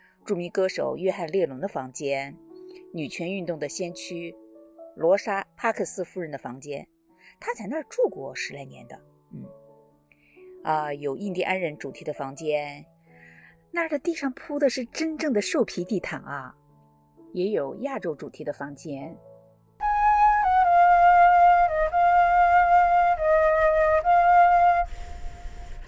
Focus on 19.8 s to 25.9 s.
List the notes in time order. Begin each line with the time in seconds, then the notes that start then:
19.80 G#5
20.43 F#5
20.64 F5
21.68 D#5
21.90 F5
23.17 D#5
24.03 F5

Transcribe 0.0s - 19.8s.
著名歌手约翰列侬的房间，女权运动的先驱罗莎帕克斯夫人的房间，她在那儿住过十来年的。嗯，啊，有印第安人主题的房间，那儿的地上铺的是真正的兽皮地毯啊。也有亚洲主题的房间。